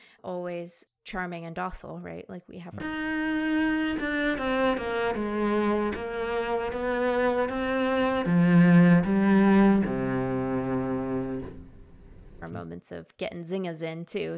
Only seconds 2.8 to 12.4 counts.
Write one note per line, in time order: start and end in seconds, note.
2.80 3.97 D#4
3.99 4.38 D4
4.38 4.77 C4
4.77 5.14 A#3
5.14 5.92 G#3
5.94 6.72 A#3
6.72 7.49 B3
7.49 8.25 C4
8.25 9.03 F3
9.04 9.82 G3
9.86 11.41 C3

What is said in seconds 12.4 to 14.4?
our moments of getting zingas in too.